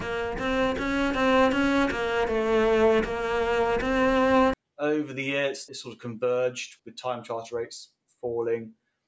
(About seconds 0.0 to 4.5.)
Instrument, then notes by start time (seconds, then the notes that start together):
cello
0.00 A#3
0.38 C4
0.78 C#4
1.14 C4
1.52 C#4
1.91 A#3
2.27 A3
3.04 A#3
3.80 C4